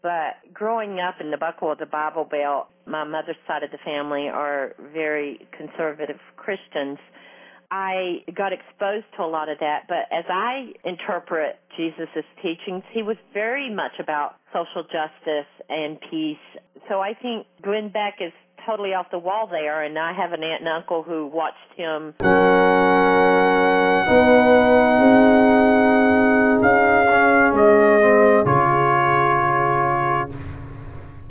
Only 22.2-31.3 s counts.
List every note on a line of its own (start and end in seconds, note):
22.20 24.07 F#3
22.20 24.06 C#4
22.20 24.05 A#4
22.20 26.60 F#5
24.05 24.98 B3
24.05 27.06 D#4
24.05 24.97 B4
24.97 26.60 C4
24.97 30.28 G#4
26.62 27.52 C#4
26.62 27.54 F5
27.10 28.00 C#4
27.52 28.44 G#3
27.52 28.45 D#5
28.00 28.44 C4
28.44 30.29 C#3
28.44 30.29 F4
28.44 30.30 C#5